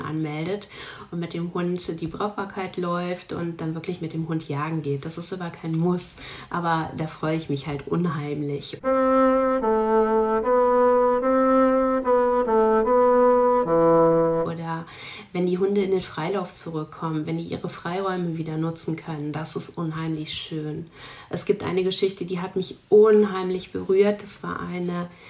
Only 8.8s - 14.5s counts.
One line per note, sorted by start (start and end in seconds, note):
8.83 9.61 C4
9.61 10.42 A3
10.42 11.21 B3
11.21 12.02 C4
12.04 12.44 B3
12.46 12.84 A3
12.84 13.64 B3
13.64 14.45 E3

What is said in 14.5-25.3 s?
Oder wenn die Hunde in den Freilauf zurückkommen, wenn die ihre Freiräume wieder nutzen können, das ist unheimlich schön. Es gibt eine Geschichte, die hat mich unheimlich berührt. Das war eine